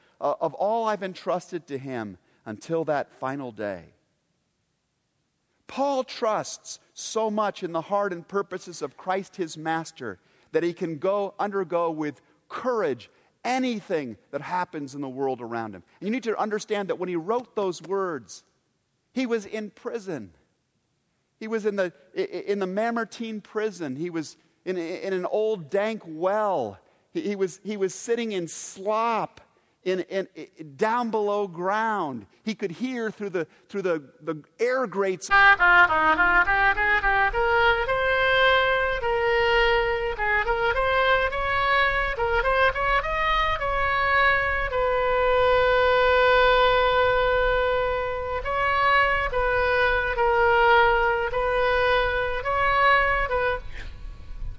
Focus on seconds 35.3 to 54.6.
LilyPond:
\new Staff \with { instrumentName = "oboe" } { \time 4/4 \tempo 4 = 105 g'8 f'8 dis'8 f'8 g'8 gis'8 g'8 ais'8~ | ais'8 c''2 ais'4.~ | ais'8 gis'8 ais'8 c''4 cis''4. | ais'8 c''8 cis''8 dis''4 cis''4.~ |
cis''8 b'2.~ b'8~ | b'2. cis''4~ | cis''8 b'4. ais'2 | b'2 cis''4. b'8 | }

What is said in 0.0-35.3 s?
uh, of all I've entrusted to Him until that final day. Paul trusts so much in the heart and purposes of Christ his Master that he can go undergo with courage anything that happens in the world around him. And you need to understand that when he wrote those words, he was in prison. He was in the, in the Mamertine prison. He was in, in an old dank well. He, he, was, he was sitting in slop in, in, in, down below ground. He could hear through, the, through the, the air grates